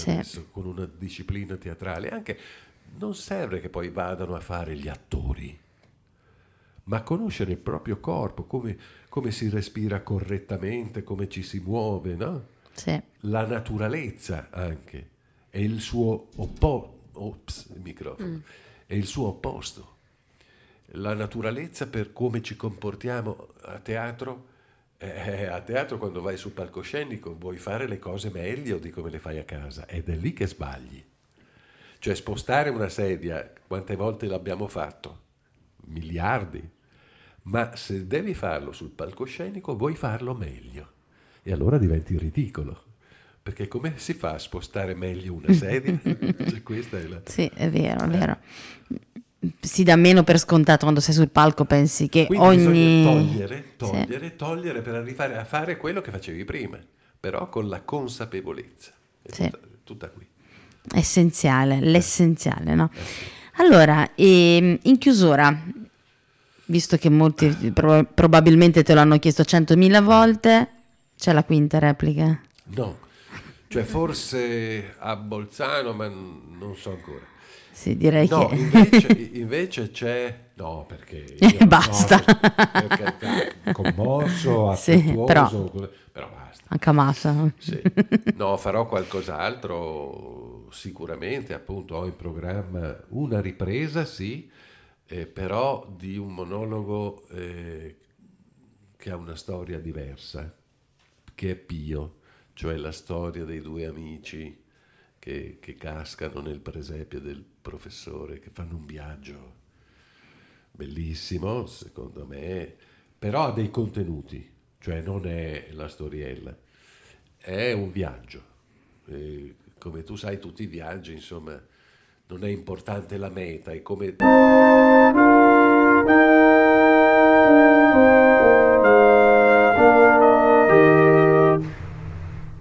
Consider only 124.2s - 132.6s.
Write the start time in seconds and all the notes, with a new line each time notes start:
124.20 C4 D#4 C5 A5
125.11 D4 F4 A#4 F5
126.05 D#4 G5
127.44 D4
127.90 C4 C5
128.40 A#3
128.81 G#3 F5
129.76 A#3 D4 A#4
130.20 D#5
130.68 D#3 G4